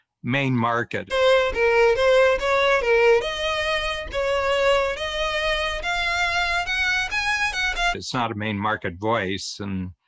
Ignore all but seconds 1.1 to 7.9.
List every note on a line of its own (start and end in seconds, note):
1.10 1.52 C5
1.53 1.95 A#4
1.95 2.38 C5
2.39 2.81 C#5
2.81 3.21 A#4
3.21 4.07 D#5
4.12 4.96 C#5
4.96 5.82 D#5
5.82 6.66 F5
6.66 7.08 F#5
7.11 7.52 G#5
7.52 7.74 F#5
7.75 7.94 F5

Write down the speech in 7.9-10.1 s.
It's not a main market voice. And